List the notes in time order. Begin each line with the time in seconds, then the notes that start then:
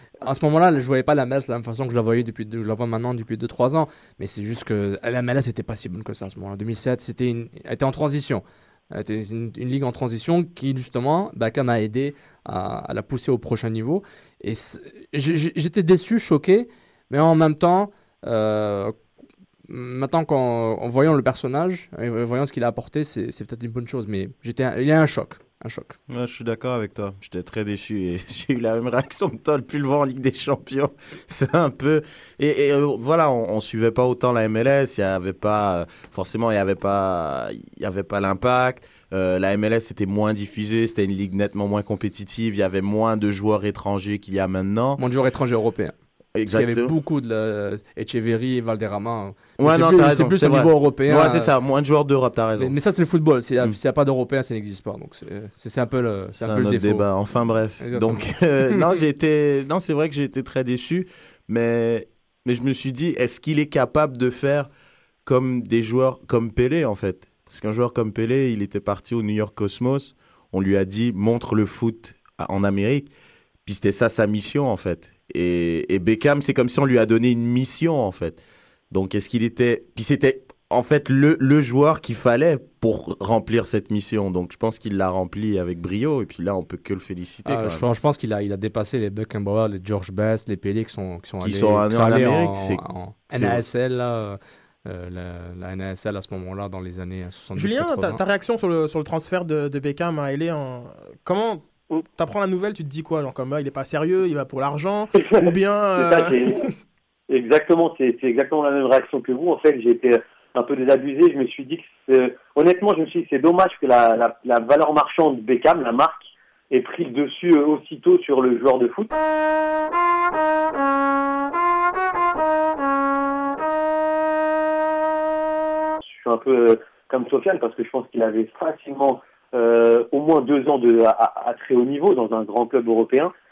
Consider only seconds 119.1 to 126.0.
119.11 D#4
119.91 F4
120.33 D#4
120.73 C#4
121.53 F4
121.94 F#4
122.14 F4
122.37 D#4
122.77 C#4
123.58 D#4